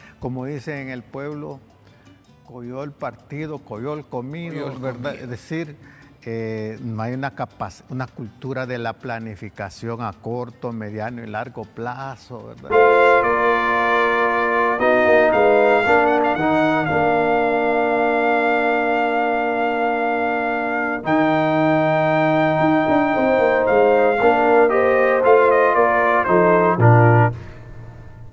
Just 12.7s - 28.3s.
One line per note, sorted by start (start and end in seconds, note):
12.70 13.22 A3
12.70 14.79 F4
12.70 13.25 C5
12.70 13.23 F5
13.22 14.78 A#3
13.22 14.79 A#4
13.22 14.79 D5
14.79 15.04 B3
14.79 15.83 D#4
14.79 15.31 F#4
14.79 15.31 D#5
15.04 15.31 A#3
15.32 15.85 G#3
15.32 15.82 B4
15.32 16.06 F5
15.82 16.35 A#3
15.82 16.38 D4
15.82 23.13 A#4
16.06 16.19 F#5
16.23 16.34 F5
16.34 16.87 D#3
16.34 16.87 D#4
16.34 16.85 F#5
16.85 21.04 A#3
16.85 21.03 D4
16.85 21.02 F5
21.03 22.59 D#3
21.03 24.16 D#4
21.03 23.66 G5
22.59 22.85 D#4
22.88 23.14 D4
23.14 23.38 C4
23.14 24.19 C5
23.38 23.64 A#3
23.66 24.20 G#3
23.66 24.69 F5
24.20 25.23 A#3
24.20 24.69 D4
24.20 24.72 A#4
24.69 25.21 G4
24.69 25.75 C5
24.69 25.21 D#5
25.23 25.75 A3
25.23 26.26 F4
25.23 25.51 F5
25.51 25.74 D#5
25.74 26.27 A#3
25.74 26.27 A#4
25.74 26.24 D5
26.24 26.77 F3
26.24 26.78 D#4
26.24 26.78 A4
26.24 26.76 C5
26.77 27.29 A#2
26.77 27.32 D4
26.77 27.30 F4
26.77 27.32 A#4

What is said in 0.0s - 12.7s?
como dicen en el pueblo, coyó el partido, coyó el comino, ¿verdad? Es decir, eh, no hay una, una cultura de la planificación a corto, mediano y largo plazo. ¿verdad?